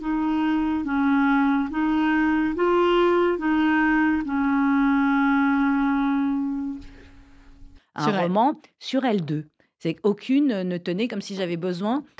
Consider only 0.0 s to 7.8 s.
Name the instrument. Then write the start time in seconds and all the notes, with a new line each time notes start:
clarinet
0.00 D#4
0.84 C#4
1.70 D#4
2.55 F4
3.38 D#4
4.25 C#4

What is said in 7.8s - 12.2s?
un roman sur L2. C'est qu'aucune ne tenait comme si j'avais besoin